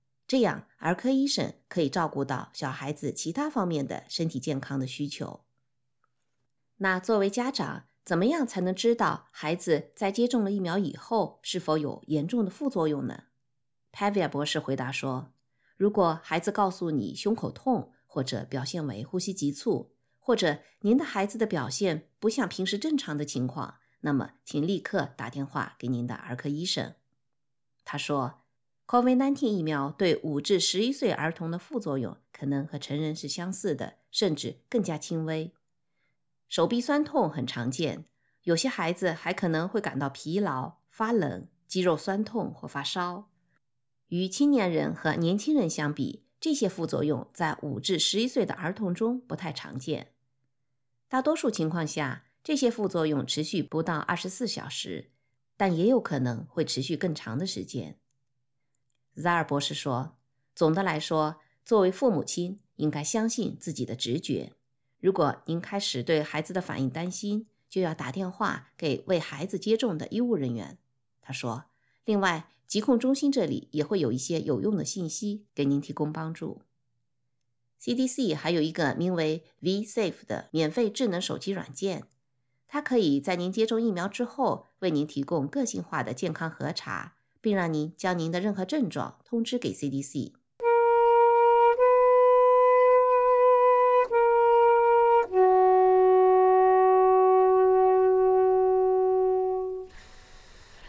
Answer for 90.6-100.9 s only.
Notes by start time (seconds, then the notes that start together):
90.60 A#4
91.76 B4
94.09 A#4
95.27 F#4